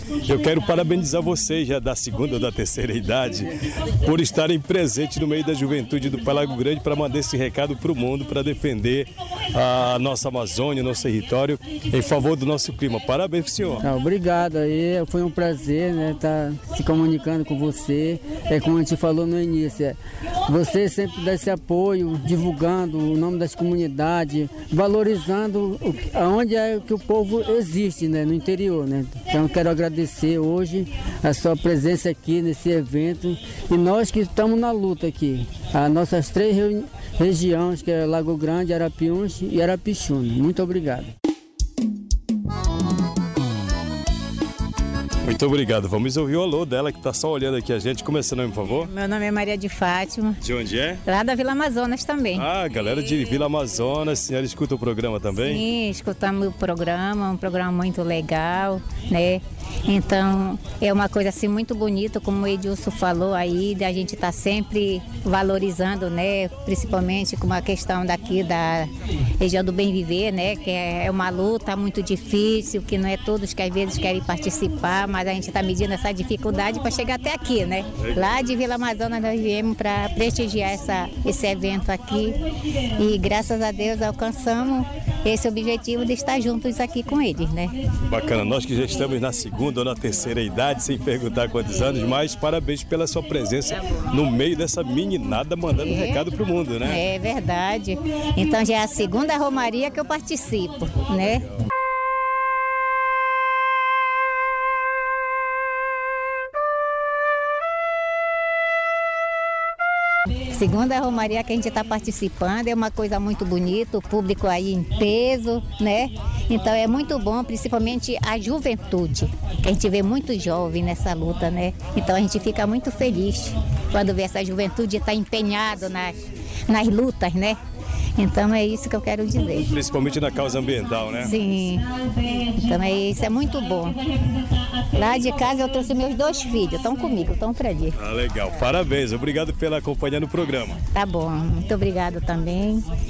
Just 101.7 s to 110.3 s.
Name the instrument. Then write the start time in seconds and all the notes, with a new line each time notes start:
trumpet
101.70 C5
106.54 D5
107.60 E5
109.78 F5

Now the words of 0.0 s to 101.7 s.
Eu quero parabenizar vocês, já da segunda ou da terceira idade, por estarem presentes no meio da juventude do Palago Grande para mandar esse recado para o mundo, para defender a nossa Amazônia, nosso território, em favor do nosso clima. Parabéns, senhor. Obrigado, aí foi um prazer né, estar tá se comunicando com você. É como a gente falou no início, é, você sempre dá esse apoio, divulgando o nome das comunidades, valorizando o, aonde é que o povo existe, né, no interior, né. Então quero agradecer hoje a sua presença aqui nesse evento e nós que estamos na luta aqui, as nossas três regiões, que é Lago Grande, Arapiuns e Arapixuna. Muito obrigado. Muito obrigado. Vamos ouvir o alô dela que está só olhando aqui a gente. Começando, por favor. Meu nome é Maria de Fátima. De onde é? Lá da Vila Amazonas também. Ah, galera de Vila Amazonas. A senhora escuta o programa também? Sim, escutamos o programa, um programa muito legal, né? Então, é uma coisa assim muito bonita, como o Edilson falou aí, da gente estar tá sempre valorizando, né? Principalmente com a questão daqui da região do bem viver, né? Que é uma luta muito difícil, que não é todos que às vezes querem participar, mas a gente está medindo essa dificuldade para chegar até aqui, né? Lá de Vila Amazonas nós viemos para prestigiar essa, esse evento aqui e graças a Deus alcançamos esse objetivo de estar juntos aqui com eles, né? Bacana, nós que já estamos na segunda ou na terceira idade, sem perguntar quantos anos, mas parabéns pela sua presença no meio dessa meninada mandando é, um recado pro mundo, né? É verdade. Então já é a segunda romaria que eu participo, né?